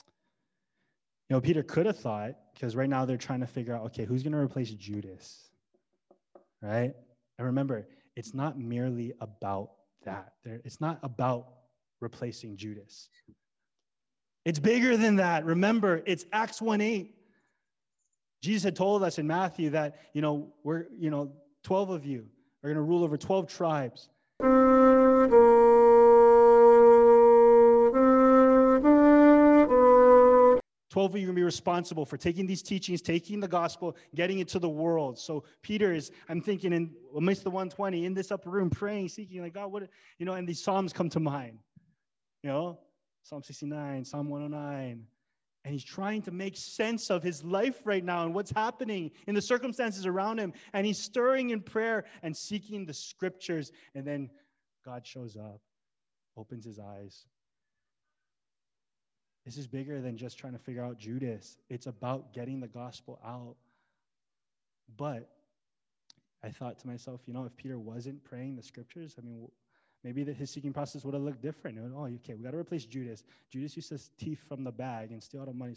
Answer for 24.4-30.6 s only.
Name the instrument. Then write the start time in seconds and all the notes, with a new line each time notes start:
bassoon
24.40 C4
25.29 A#3
27.91 C4
28.82 D4
29.67 B3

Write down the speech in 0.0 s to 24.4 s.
know, Peter could have thought, because right now they're trying to figure out, okay, who's going to replace Judas? Right? And remember, it's not merely about that. It's not about replacing Judas. It's bigger than that. Remember, it's Acts 1 8. Jesus had told us in Matthew that, you know, we're, you know, 12 of you are going to rule over 12 tribes.